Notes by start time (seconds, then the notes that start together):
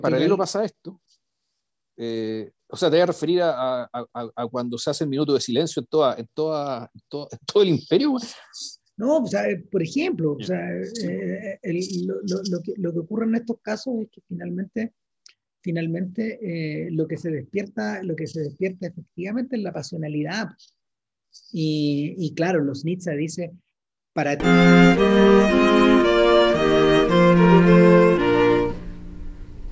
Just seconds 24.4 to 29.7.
24.40 F3 C4 G#4 F5
24.95 G3 A#3 G4 D#5
25.48 G#3 C4 F4
26.01 A#3 D5
26.54 D#3 G4 D#5
27.08 F3 F4 C5
27.36 A3 A#4
27.48 G3
27.64 A3 C5
28.16 A#2 D4 A#4